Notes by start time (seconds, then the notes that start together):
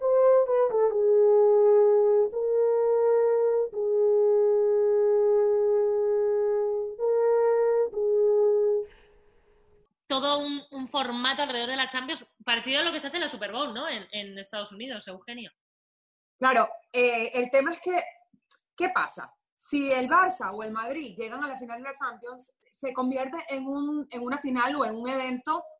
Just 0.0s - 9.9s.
0.00 C5
0.47 B4
0.70 A4
0.90 G#4
2.32 A#4
3.72 G#4
6.98 A#4
7.93 G#4